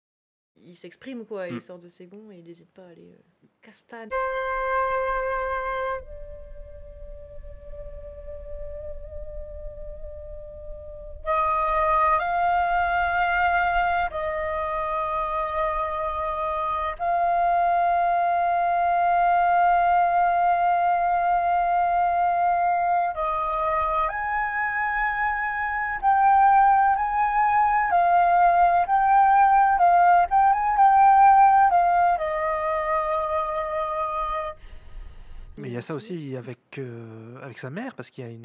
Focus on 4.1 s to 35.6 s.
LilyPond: \new Staff \with { instrumentName = "flute" } { \time 4/4 \tempo 4 = 63 c''2 d''2~ | d''2.~ d''8 dis''8~ | dis''8 f''2 dis''4.~ | dis''4. f''2~ f''8~ |
f''1 | dis''4 gis''2 g''4 | gis''4 f''4 g''4 f''8 g''16 gis''16 | g''4 f''8 dis''2~ dis''8 | }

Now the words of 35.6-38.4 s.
Mais il y a ça aussi avec, euh, avec sa mère, parce qu'il a une,